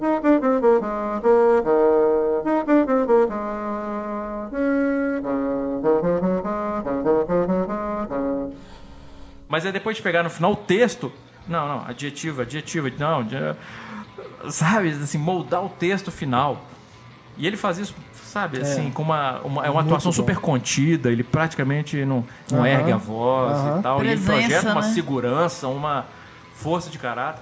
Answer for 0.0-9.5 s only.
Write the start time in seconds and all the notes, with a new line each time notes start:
0.00 D#4
0.22 D4
0.40 C4
0.61 A#3
0.80 G#3
1.22 A#3
1.63 D#3
2.44 D#4
2.66 D4
2.86 C4
3.06 A#3
3.28 G#3
4.50 C#4
5.22 C#3
5.82 D#3
6.01 F3
6.21 F#3
6.43 G#3
6.83 C#3
7.03 D#3
7.27 F3
7.46 F#3
7.66 G#3
8.08 C#3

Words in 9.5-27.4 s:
Mas é depois de pegar no final o texto, não, não, adjetivo, adjetivo, não, sabe, assim, moldar o texto final. E ele faz isso sabe, assim, com uma, uma, é uma atuação bom. super contida, ele praticamente não, não ergue a voz e tal, e ele Presença, projeta uma né? segurança, uma força de caráter.